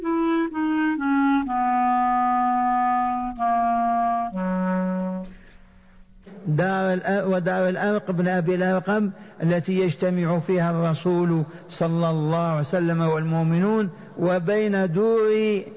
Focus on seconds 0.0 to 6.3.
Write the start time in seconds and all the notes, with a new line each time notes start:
0.00 E4
0.50 D#4
0.97 C#4
1.45 B3
3.35 A#3
4.30 F#3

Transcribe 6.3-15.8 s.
دار ودار الأرق بن أبي الأرقم التي يجتمع فيها الرسول صلى الله عليه وسلم والمؤمنون وبين دور